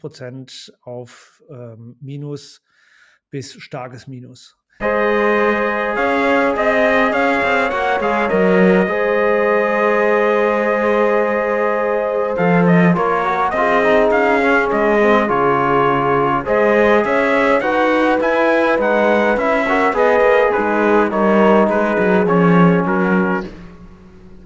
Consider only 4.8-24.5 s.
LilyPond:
<<
  \new Staff \with { instrumentName = "trumpet" } { \time 4/4 \tempo 4 = 103 dis''2 f''4 dis''4 | f''4 fis''8 f''8 dis''2~ | dis''1~ | dis''4 f''8 dis''8 cis''4 dis''4 |
f''4 dis''4 cis''2 | dis''4 e''4 fis''4 gis''4 | fis''4 e''4 dis''4 b'4 | cis''4 b'4 cis''4 ais'4 | }
  \new Staff \with { instrumentName = "horn" } { \time 4/4 c''2 cis''4 dis''4 | cis''2. c''4~ | c''1~ | c''2 ais'4 gis'4~ |
gis'1 | c''4 cis''4 b'2~ | b'4. ais'8 b'4 dis'4 | ais'4 gis'2 fis'4 | }
  \new Staff \with { instrumentName = "trombone" } { \time 4/4 gis'1~ | gis'4 fis'8 gis'8 ais'4 gis'4~ | gis'1~ | gis'4 a'4 f'8 fis'8 f'8 dis'8~ |
dis'8 cis'4 c'8 f'2 | gis'2 fis'4 e'4 | dis'4 e'8 fis'8 gis'2 | dis'2 cis'2 | }
  \new Staff \with { instrumentName = "cello" } { \time 4/4 gis2 cis'4 c'4 | cis'8 c'8 ais8 gis8 fis4 gis4~ | gis1~ | gis4 f4 ais4 c'4 |
cis'4 gis4 cis2 | gis4 cis'4 dis'4 e'4 | gis4 cis'4 b8 ais8 gis4 | g4 gis8 fis8 f4 fis4 | }
>>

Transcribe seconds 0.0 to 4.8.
Prozent auf ähm, Minus bis starkes Minus.